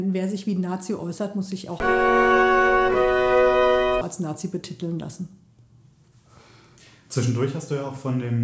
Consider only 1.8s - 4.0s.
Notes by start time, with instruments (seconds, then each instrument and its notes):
1.80 double bass A#3, clarinet F#4 F#5, viola C#5
2.90 double bass B3, viola B4, clarinet D#5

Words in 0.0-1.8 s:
wer sich wie ein Nazi äußert, muss sich auch